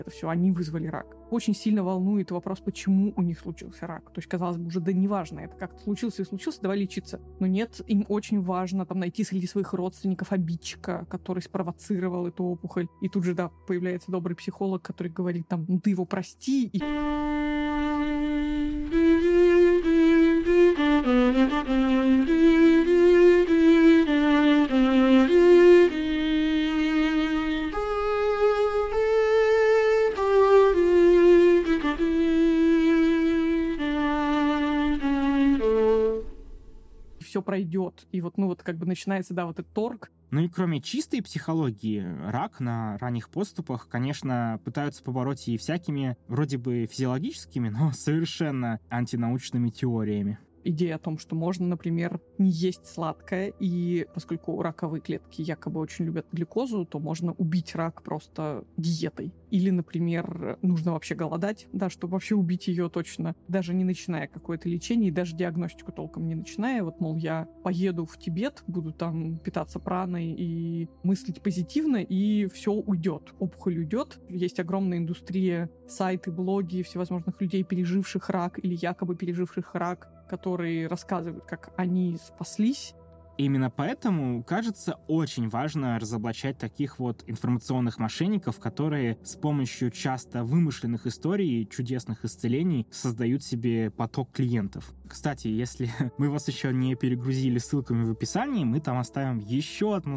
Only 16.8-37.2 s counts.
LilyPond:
\new Staff \with { instrumentName = "viola" } { \time 4/4 \tempo 4 = 99 d'2.~ d'8 e'8 | f'4 e'4 f'8 d'8 b8 c'16 d'16 | c'4 e'4 f'4 e'4 | d'4 c'4 f'4 dis'4~ |
dis'2 gis'2 | a'2 g'4 f'4~ | f'8 e'16 d'16 e'2. | d'2 cis'4 a4 | }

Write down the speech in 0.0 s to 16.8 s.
Это все они вызвали рак. Очень сильно волнует вопрос, почему у них случился рак. То есть, казалось бы, уже да неважно, это как-то случился и случился, давай лечиться. Но нет, им очень важно там найти среди своих родственников обидчика, который спровоцировал спровоцировал эту опухоль. И тут же, да, появляется добрый психолог, который говорит там, ну ты его прости, и